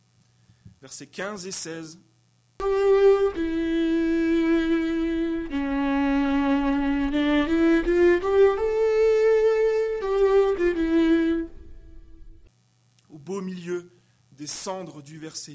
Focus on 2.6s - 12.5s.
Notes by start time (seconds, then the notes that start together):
2.60 G4
3.35 E4
5.50 C#4
7.12 D4
7.47 E4
7.85 F4
8.22 G4
8.57 A4
10.01 G4
10.57 F4
10.75 E4